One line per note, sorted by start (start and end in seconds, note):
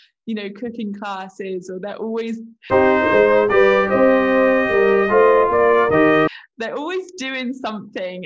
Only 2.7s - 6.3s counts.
2.70 3.07 C4
2.70 3.49 D#4
2.70 3.06 G4
2.70 3.49 C5
3.09 3.51 G#3
3.09 3.49 C5
3.49 3.91 G3
3.49 5.09 G4
3.49 3.88 B4
3.49 3.89 D5
3.88 4.70 C4
3.88 4.68 C5
3.88 5.49 D#5
4.69 5.10 G3
4.69 5.09 A#4
5.09 5.49 A3
5.09 5.89 F4
5.09 5.51 C5
5.49 5.89 A#3
5.49 6.28 A#4
5.49 5.90 D5
5.90 6.28 D#3
5.90 6.28 G4
5.90 6.28 D#5